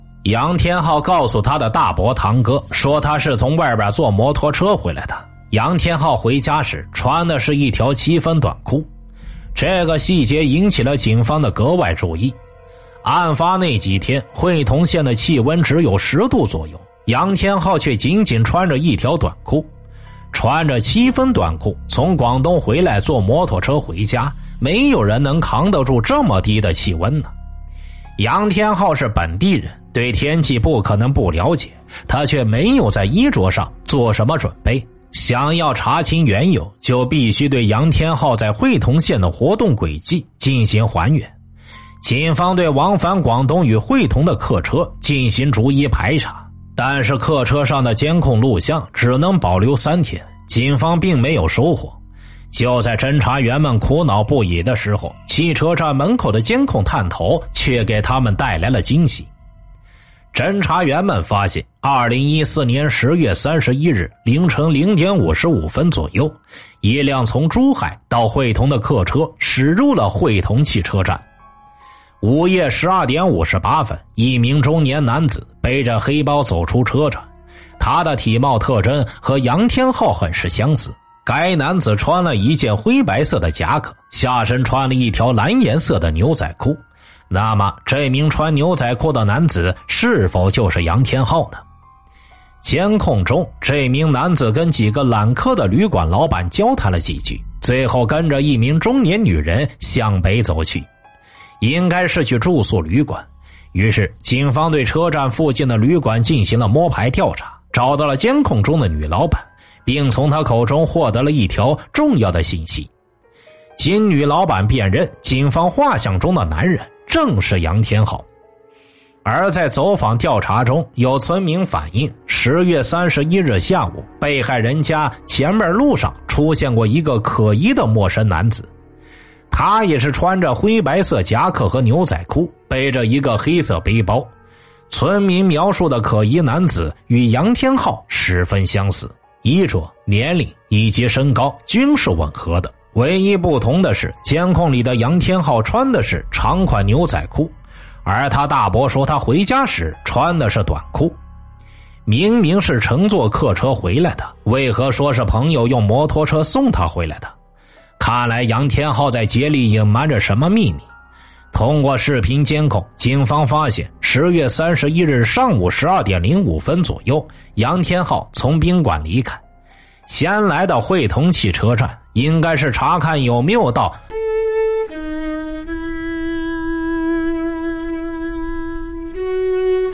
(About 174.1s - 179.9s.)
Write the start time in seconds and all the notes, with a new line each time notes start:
174.10 A4
174.89 D#4
175.66 E4
179.14 F#4